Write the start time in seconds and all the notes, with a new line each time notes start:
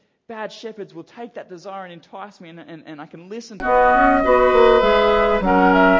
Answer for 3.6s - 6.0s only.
3.60 B3 F#4 D#5
3.94 C#4
4.23 B3 F#4 B4
4.52 A#3
4.80 G#3 G#4 E5
5.40 F#3 C#4 A#4 F#5
5.73 E5